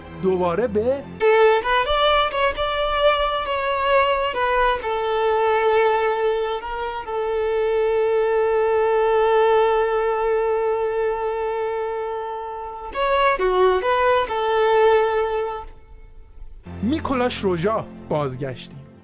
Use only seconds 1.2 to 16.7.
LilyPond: \new Staff \with { instrumentName = "violin" } { \time 4/4 \tempo 4 = 133 a'4 b'8 d''4 cis''8 d''4~ | d''4 cis''2 b'4 | a'1 | ais'4 a'2.~ |
a'1~ | a'1~ | a'2 cis''4 fis'4 | b'4 a'2. | }